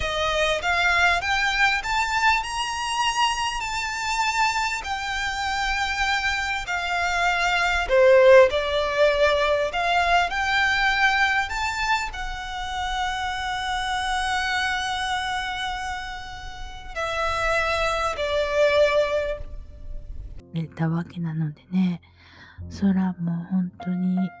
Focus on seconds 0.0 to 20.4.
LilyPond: \new Staff \with { instrumentName = "violin" } { \time 4/4 \tempo 4 = 99 dis''4 f''4 g''4 a''4 | ais''2 a''2 | g''2. f''4~ | f''4 c''4 d''2 |
f''4 g''2 a''4 | fis''1~ | fis''1 | e''2 d''2 | }